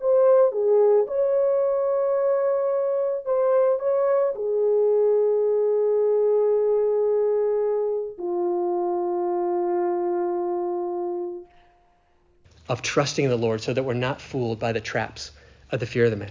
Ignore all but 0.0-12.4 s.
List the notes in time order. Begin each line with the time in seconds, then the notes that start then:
0.00 C5
0.51 G#4
1.07 C#5
3.25 C5
3.79 C#5
4.35 G#4
8.18 F4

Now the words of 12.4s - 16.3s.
of trusting in the Lord so that we're not fooled by the traps of the fear of the man?